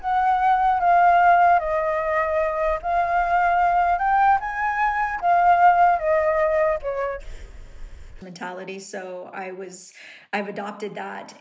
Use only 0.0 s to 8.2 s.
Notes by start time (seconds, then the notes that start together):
0.00 F#5
0.80 F5
1.59 D#5
2.82 F5
3.98 G5
4.40 G#5
5.20 F5
5.99 D#5
6.82 C#5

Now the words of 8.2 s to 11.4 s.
mentality. So I was, I've adopted that.